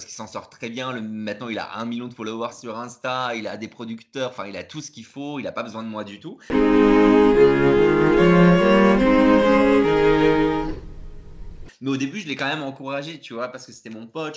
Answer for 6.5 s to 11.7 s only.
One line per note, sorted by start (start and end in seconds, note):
6.50 7.34 G#3
6.50 7.33 C4
6.50 7.34 D#4
6.50 8.16 G#4
7.34 7.76 C#3
7.34 8.60 G#3
7.34 9.01 F4
7.76 8.18 D#3
8.16 8.59 F3
8.16 8.97 C#5
8.59 9.01 G3
8.59 8.98 A#3
8.97 9.84 G#3
8.97 9.39 C4
8.97 9.80 C5
9.03 9.44 D#4
9.44 9.86 C#4
9.44 10.69 G#4
9.83 10.67 D#3
9.83 10.69 D#4
9.83 10.66 A#4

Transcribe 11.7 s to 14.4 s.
Mais au début, je l'ai quand même encouragé, tu vois, parce que c'était mon pote,